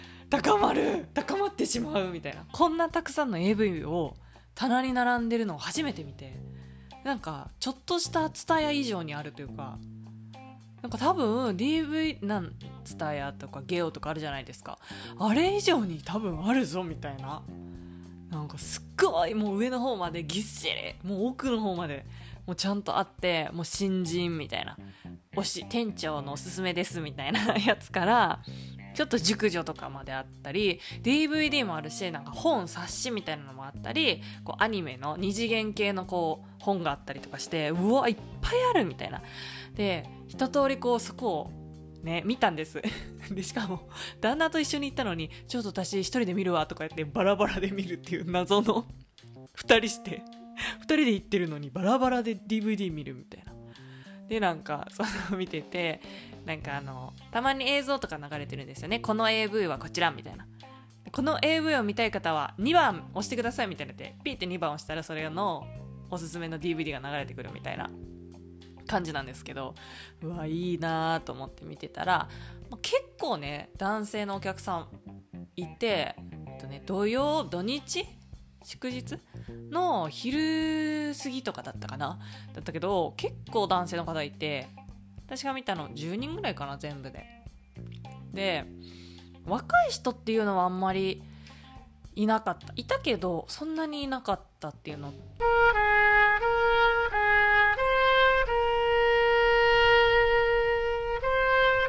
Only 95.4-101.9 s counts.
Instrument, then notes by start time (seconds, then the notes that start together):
oboe
95.40 A#4
95.73 G#4
96.40 A#4
97.11 G#4
97.77 C5
98.47 A#4
101.22 C5